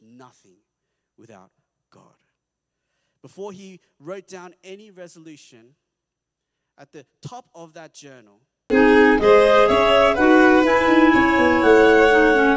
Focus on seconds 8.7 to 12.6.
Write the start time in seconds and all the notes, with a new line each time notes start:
8.70 C4 D#4 G#4 G#5
9.19 G#3 G#4 C5 D#5
9.67 C#4 C#5 E5
10.14 D#4 F#4 B4 F#5
10.63 E4 G#5
10.87 D#4
11.12 C#4 C#5
11.38 B3
11.62 A3 F#5
12.10 D#4
12.34 C#4